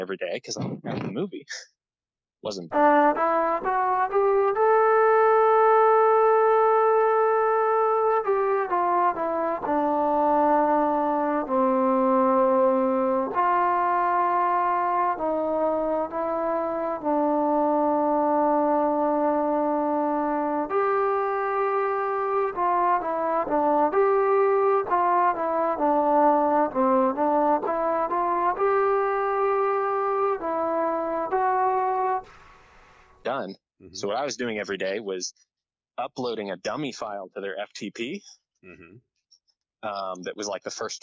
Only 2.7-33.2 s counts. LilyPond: \new Staff \with { instrumentName = "trombone" } { \time 4/4 \tempo 4 = 65 d'8 e'8 fis'8 g'8 a'2~ | a'2 g'8 f'8 e'8 d'8~ | d'4. c'2 f'8~ | f'4. dis'4 e'4 d'8~ |
d'2.~ d'8 g'8~ | g'4. f'8 e'8 d'8 g'4 | f'8 e'8 d'4 c'8 d'8 e'8 f'8 | g'2 e'4 fis'4 | }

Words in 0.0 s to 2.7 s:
every day because I got the movie wasn't